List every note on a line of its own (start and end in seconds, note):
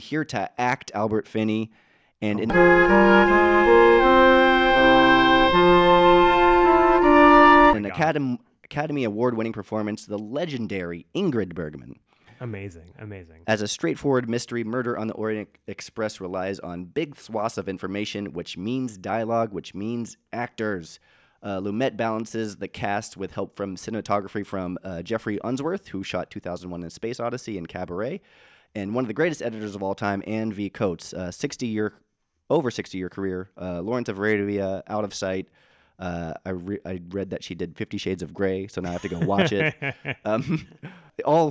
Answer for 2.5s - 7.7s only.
2.50 2.88 F3
2.50 4.76 F4
2.50 2.88 G#4
2.50 3.99 G#5
2.88 3.25 G3
2.88 3.25 A#4
3.26 3.64 G#3
3.26 7.01 C5
3.64 4.01 A#3
3.99 4.72 C4
3.99 5.49 G5
4.72 5.47 C3
4.72 5.51 E4
5.51 6.25 F3
5.51 7.73 F4
5.51 7.00 A5
6.25 6.63 F4
6.63 7.01 E4
7.00 7.73 D4
7.00 7.73 D5
7.00 7.73 A#5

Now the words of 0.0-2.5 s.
Here to Act Albert Finney, and in